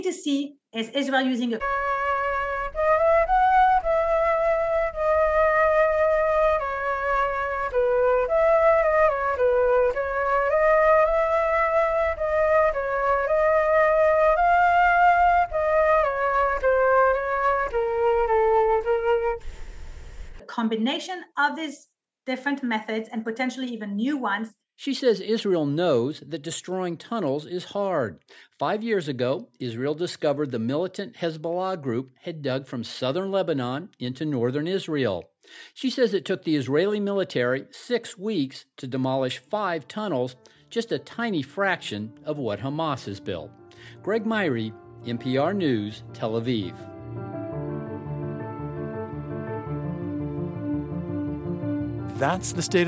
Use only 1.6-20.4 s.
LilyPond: \new Staff \with { instrumentName = "flute" } { \time 4/4 \tempo 4 = 108 cis''2 dis''8 e''8 fis''4 | e''2 dis''2~ | dis''4 cis''2 b'4 | e''4 dis''8 cis''8 b'4 cis''4 |
dis''4 e''2 dis''4 | cis''4 dis''2 f''4~ | f''4 dis''4 cis''4 c''4 | cis''4 ais'4 a'4 ais'4 | }